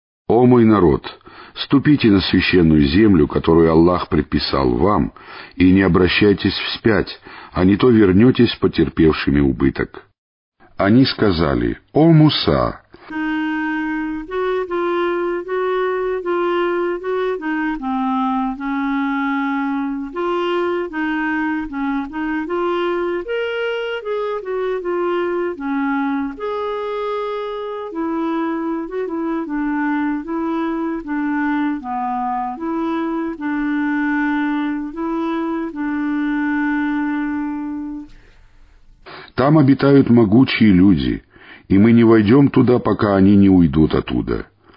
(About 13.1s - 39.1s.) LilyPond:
\new Staff \with { instrumentName = "clarinet" } { \time 4/4 \tempo 4 = 77 dis'4. fis'8 f'4 fis'4 | f'4 fis'8 dis'8 c'4 cis'4~ | cis'4 f'4 dis'4 cis'8 dis'8 | f'4 ais'4 gis'8 fis'8 f'4 |
cis'4 gis'2 e'4~ | e'16 fis'16 e'8 d'4 e'4 d'4 | b4 e'4 d'2 | e'4 d'2. | }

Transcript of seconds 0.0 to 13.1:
О мой народ, Ступите на священную землю, которую Аллах предписал вам, и не обращайтесь вспять, а не то вернетесь потерпевшими убыток». Они сказали, «О, Муса,